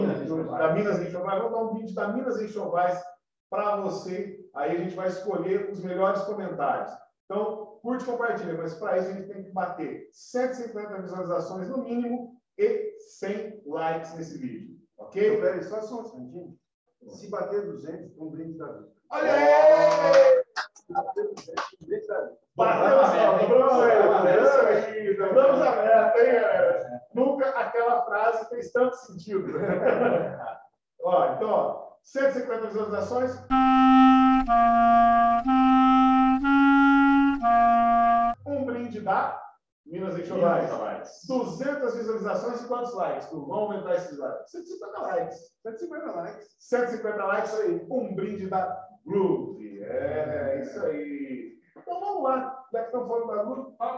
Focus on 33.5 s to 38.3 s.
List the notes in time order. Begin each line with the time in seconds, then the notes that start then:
33.50 C4
34.46 A#3
35.44 C4
36.40 C#4
37.40 A#3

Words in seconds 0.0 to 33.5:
da Minas Enxovais. Vamos dar um brinde da Minas Enxovais para você. Aí a gente vai escolher os melhores comentários. Então, curte e compartilha, mas para isso a gente tem que bater 150 visualizações no mínimo e 100 likes nesse vídeo. Ok? Então, peraí, só só um segundinho. Se bater 200, um brinde da vida. Olha aí! Bateu 200, um galera? Nunca aquela frase fez tanto sentido. ó, então, ó, 150 visualizações,